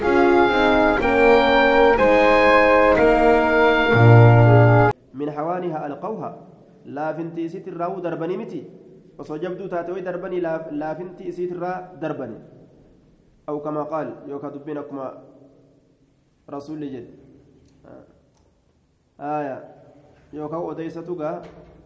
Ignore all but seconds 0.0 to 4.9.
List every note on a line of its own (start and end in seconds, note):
0.00 0.48 C#4
0.00 0.50 F4
0.00 0.98 G#4
0.00 1.00 F5
0.48 0.97 C4
0.48 0.97 D#4
0.97 1.98 A#3
0.97 1.95 C#4
0.97 1.98 A#4
0.97 1.97 G5
1.95 2.97 G#3
1.95 3.92 D#4
1.95 2.96 C5
1.95 2.95 G#5
2.96 3.93 A#3
2.96 4.44 A#4
2.96 4.91 F5
3.93 4.91 A#2
3.93 4.91 D4
4.45 4.91 G#4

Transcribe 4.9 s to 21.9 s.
من حوانها ألقوها. لافنتي سيت الراو دربني متي. وصجبدو تاتوي دربني لافنتي سيت الرا دربني أو كما قال يوكا دبينكما رسول جد آية يوكا أوديستوغا